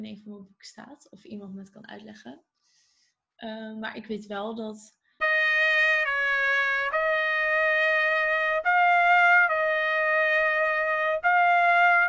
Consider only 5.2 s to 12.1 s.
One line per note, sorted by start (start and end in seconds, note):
5.20 6.05 D#5
6.05 6.90 C#5
6.91 8.63 D#5
8.64 9.49 F5
9.49 11.20 D#5
11.23 12.08 F5